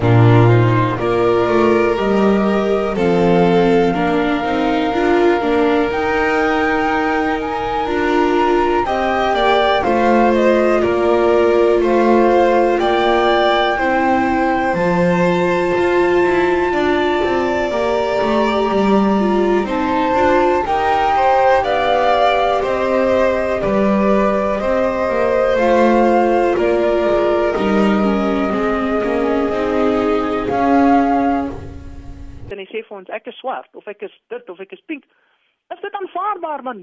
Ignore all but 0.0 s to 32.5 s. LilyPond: <<
  \new Staff \with { instrumentName = "flute" } { \time 4/4 \tempo 4 = 61 ais'8 c''8 d''4 dis''4 f''4~ | f''2 g''4. gis''8 | ais''4 g''4 f''8 dis''8 d''4 | f''4 g''2 a''4~ |
a''2 ais''2 | a''4 g''4 f''4 dis''4 | d''4 dis''4 f''4 d''4 | dis''2. f''4 | }
  \new Staff \with { instrumentName = "violin" } { \time 4/4 f'4 ais'2 a'4 | ais'1~ | ais'4 dis''8 d''8 c''4 ais'4 | c''4 d''4 c''2~ |
c''4 d''2. | c''4 ais'8 c''8 d''4 c''4 | b'4 c''2 ais'4~ | ais'4 gis'2. | }
  \new Staff \with { instrumentName = "viola" } { \time 4/4 d'8 dis'8 f'4 g'4 c'4 | d'8 dis'8 f'8 d'8 dis'2 | f'4 g'4 f'2~ | f'2 e'4 f'4~ |
f'2 g'4. f'8 | dis'8 f'8 g'2.~ | g'2 f'2 | dis'8 cis'8 c'8 cis'8 dis'4 cis'4 | }
  \new Staff \with { instrumentName = "double bass" } { \time 4/4 ais,4 ais8 a8 g4 f4 | ais8 c'8 d'8 ais8 dis'2 | d'4 c'8 ais8 a4 ais4 | a4 ais4 c'4 f4 |
f'8 e'8 d'8 c'8 ais8 a8 g4 | c'8 d'8 dis'4 b4 c'4 | g4 c'8 ais8 a4 ais8 gis8 | g4 gis8 ais8 c'4 cis'4 | }
>>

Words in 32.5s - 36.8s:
en hy sê vir ons ek is swart of ek is dit of ek is pink is dit aanvaarbaar want